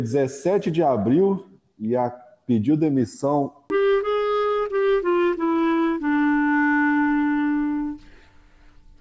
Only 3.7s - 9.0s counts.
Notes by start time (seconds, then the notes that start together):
3.70 G4
4.02 G#4
4.70 G4
5.02 F4
5.36 E4
5.99 D4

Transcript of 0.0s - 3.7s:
17 de abril e a... pediu demissão